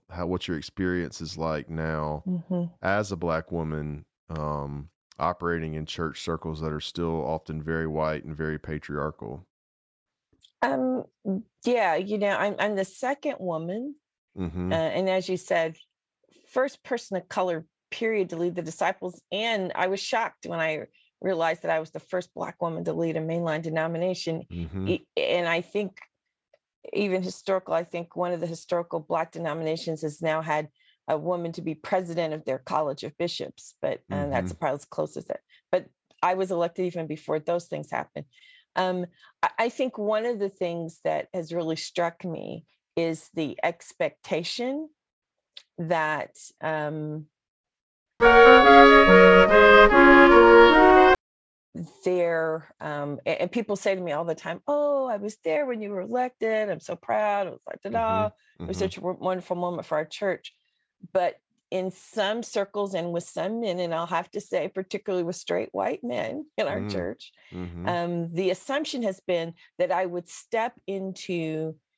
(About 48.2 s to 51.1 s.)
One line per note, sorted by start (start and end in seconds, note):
48.20 48.41 A#3
48.20 48.62 A#4
48.20 49.48 C#5
48.20 48.64 F#5
48.44 48.63 C4
48.62 49.05 C#4
48.62 49.04 G#4
48.62 48.85 F5
48.87 49.91 D#5
49.06 49.47 F#3
49.06 49.48 A#4
49.47 49.89 G#3
49.47 49.91 G#4
49.47 49.88 C5
49.88 50.32 C#4
49.88 50.74 F4
49.88 50.29 G#4
49.88 50.73 C#5
50.29 50.69 A#3
50.29 50.93 A#4
50.69 51.11 D#4
50.69 51.15 F#4
50.69 51.15 F#5
50.95 51.15 C5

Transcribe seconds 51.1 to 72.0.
there um, and, and, people say to me all the time oh i was there when you were elected i'm so proud it was like da-da mm-hmm. it was mm-hmm. such a wonderful moment for our church but in some circles and with some men and i'll have to say particularly with straight white men in our mm-hmm. church um, the assumption has been that i would step into